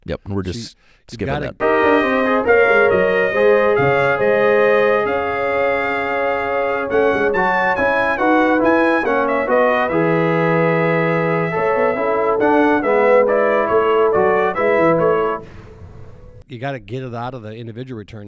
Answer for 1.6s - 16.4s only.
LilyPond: <<
  \new Staff \with { instrumentName = "trumpet" } { \time 4/4 \tempo 4 = 139 dis''2 f''4 dis''4~ | dis''4 f''4 dis''2 | f''1~ | f''16 fis''4 a''4 gis''4 fis''8.~ |
fis''16 gis''4 fis''8 e''8 dis''4 e''8.~ | e''1~ | e''4 fis''4 e''4 d''4 | cis''4 d''4 e''4 cis''4 | }
  \new Staff \with { instrumentName = "horn" } { \time 4/4 ais'4 c''4 cis''2 | c''4 cis''4 c''2 | cis''1~ | cis''2.~ cis''16 b'8.~ |
b'4~ b'16 cis''4 b'4.~ b'16~ | b'2. cis''4 | a'2 b'2 | a'2 b'4. a'8 | }
  \new Staff \with { instrumentName = "trombone" } { \time 4/4 g'4. gis'8 ais'2 | gis'1~ | gis'1~ | gis'16 cis'4 fis'4 e'4 fis'8.~ |
fis'16 e'4 cis'4 fis'4 gis'8.~ | gis'2. a'4 | e'4 d'4 b4 e'4~ | e'4 fis'4 e'2 | }
  \new Staff \with { instrumentName = "tuba" } { \time 4/4 dis'8 d'8 c'4 ais8 gis8 fis4 | gis4 cis4 gis2 | cis'1~ | cis'16 a8 gis8 fis4 cis'4 dis'8.~ |
dis'16 e'4 ais4 b4 e8.~ | e2. a8 b8 | cis'4 d'4 gis2 | a4 fis4 gis8 e8 a4 | }
>>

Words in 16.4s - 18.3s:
You got to get it out of the individual return.